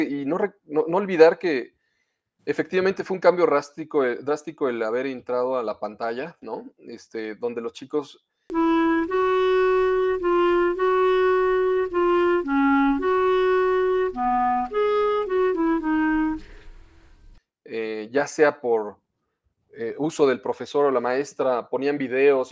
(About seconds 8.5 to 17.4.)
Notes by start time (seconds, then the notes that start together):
8.50 E4
9.07 F#4
10.19 F4
10.75 F#4
11.91 F4
12.43 C#4
12.99 F#4
14.12 B3
14.70 G#4
15.26 F#4
15.54 E4
15.79 D#4